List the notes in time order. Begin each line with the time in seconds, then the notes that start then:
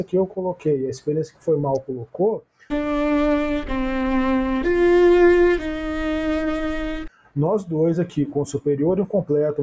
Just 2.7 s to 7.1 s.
2.70 D4
3.67 C4
4.64 F4
5.59 D#4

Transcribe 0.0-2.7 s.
que eu coloquei, a experiência que foi mal colocou,